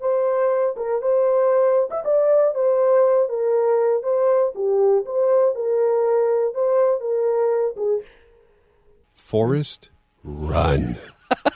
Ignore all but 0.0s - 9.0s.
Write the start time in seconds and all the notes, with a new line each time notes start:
0.00 C5
0.76 A#4
1.02 C5
1.90 E5
2.04 D5
2.54 C5
3.28 A#4
4.02 C5
4.55 G4
5.05 C5
5.55 A#4
6.54 C5
7.00 A#4
7.76 G#4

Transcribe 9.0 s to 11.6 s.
Forrest, run.